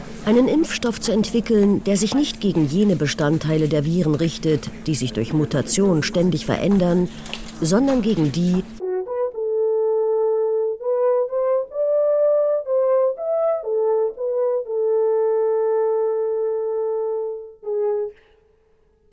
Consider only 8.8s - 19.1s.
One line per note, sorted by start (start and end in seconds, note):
8.80 9.05 F#4
9.06 9.31 B4
9.34 10.79 A4
10.79 11.28 B4
11.28 11.66 C5
11.70 12.65 D5
12.65 13.15 C5
13.17 13.63 E5
13.63 14.13 A4
14.16 14.65 B4
14.65 17.62 A4
17.62 18.12 G#4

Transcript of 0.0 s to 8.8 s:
Einen Impfstoff zu entwickeln, der sich nicht gegen jene Bestandteile der Viren richtet, die sich durch Mutation ständig verändern, sondern gegen die,